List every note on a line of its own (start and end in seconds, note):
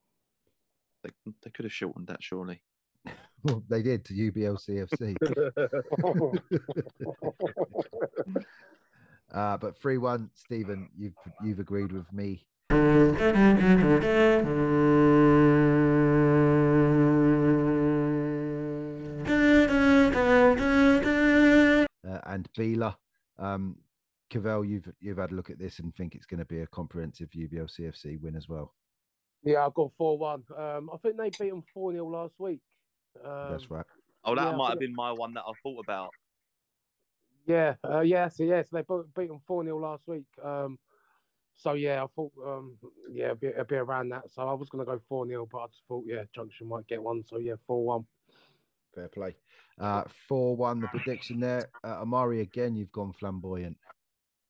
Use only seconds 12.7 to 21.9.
12.70 13.13 D3
13.18 13.34 A3
13.34 13.56 G3
13.59 13.81 F#3
13.81 14.01 D3
14.01 14.43 A3
14.43 19.25 D3
19.27 19.68 D4
19.68 20.12 C#4
20.13 20.57 B3
20.58 21.02 C#4
21.03 21.87 D4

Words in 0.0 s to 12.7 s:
They, they could have shortened that, surely. Well, they did to UBL CFC. Uh, but three one, Stephen, you've you've agreed with me